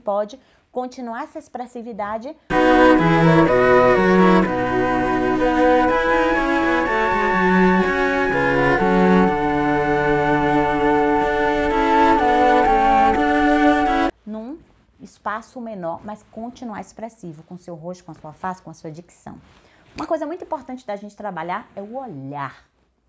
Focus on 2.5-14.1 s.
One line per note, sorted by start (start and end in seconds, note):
2.50 2.99 B3
2.50 2.98 D#4
2.50 2.98 F#4
2.50 3.22 B4
2.98 3.46 E3
2.98 3.46 E4
2.98 3.22 G#4
3.22 3.46 A#4
3.22 3.46 C#5
3.46 3.94 B2
3.46 4.19 F#4
3.46 3.94 B4
3.46 3.94 D#5
3.94 4.44 F#3
3.94 4.43 A#4
3.94 4.42 C#5
4.19 4.43 E4
4.42 5.40 B2
4.42 5.88 D#4
4.42 5.38 F#4
4.42 5.39 B4
5.38 5.88 B3
5.38 6.34 B4
5.38 5.89 F#5
5.88 6.85 E4
5.88 6.09 E4
5.88 6.85 G#5
6.09 6.34 D#4
6.34 6.62 C#4
6.34 8.28 C#5
6.64 6.87 B3
6.85 7.11 A3
6.85 8.31 F#4
6.85 7.82 A5
7.11 7.33 G#3
7.33 7.81 F#3
7.82 8.29 C#4
7.82 8.54 G#5
8.29 8.78 C#3
8.29 8.80 F4
8.29 8.77 B4
8.56 11.70 F#5
8.77 9.27 F#3
8.77 9.28 C#4
8.77 14.09 A4
9.27 11.21 D3
9.27 11.69 D4
11.22 11.71 D4
11.69 12.19 C#4
11.69 12.16 E4
11.69 12.18 A5
12.16 12.65 B3
12.16 12.64 D4
12.16 12.65 F#5
12.65 13.14 A3
12.65 13.14 C#4
12.65 13.13 G5
13.13 13.86 D4
13.13 13.87 D4
13.13 14.09 F#5
13.86 14.10 C#4
13.86 14.10 E4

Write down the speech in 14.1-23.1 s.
num espaço menor, mas continuar expressivo com seu rosto, com a sua face, com a sua dicção. Uma coisa muito importante da gente trabalhar é o olhar.